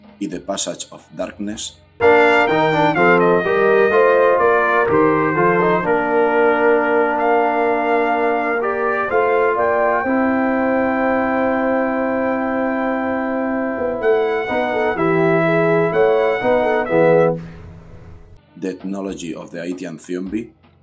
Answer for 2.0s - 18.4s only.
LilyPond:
<<
  \new Staff \with { instrumentName = "trumpet" } { \time 4/4 \tempo 4 = 125 f''4 g''4 f''8 dis''4.~ | dis''4 d''4 c''2 | ais'2~ ais'8. f''4~ f''16~ | f''4.~ f''16 d''4 f''4 g''16~ |
g''1~ | g''1~ | g''4 fis''2 e''4~ | e''4 fis''2 e''4 | }
  \new Staff \with { instrumentName = "horn" } { \time 4/4 ais'2 a'4 ais'4 | c''4 ais'2 a'4 | ais'1~ | ais'2~ ais'8. c''4 d''16~ |
d''8. c''2.~ c''16~ | c''1~ | c''2 b'8 a'8 g'4 | gis'4 cis''4 b'8 a'8 gis'4 | }
  \new Staff \with { instrumentName = "trombone" } { \time 4/4 d'4 dis'8 d'8 c'4 g'4 | f'2 g'4 f'8 dis'8 | d'1~ | d'4.~ d'16 g'4 f'4~ f'16~ |
f'8. e'2.~ e'16~ | e'1~ | e'2 dis'4 e'4~ | e'2 dis'4 b4 | }
  \new Staff \with { instrumentName = "tuba" } { \time 4/4 ais4 dis4 f4 g4 | a4 ais4 dis4 f4 | ais1~ | ais2~ ais8. a4 ais16~ |
ais8. c'2.~ c'16~ | c'1~ | c'8 b8 a4 b4 e4~ | e4 a4 b4 e4 | }
>>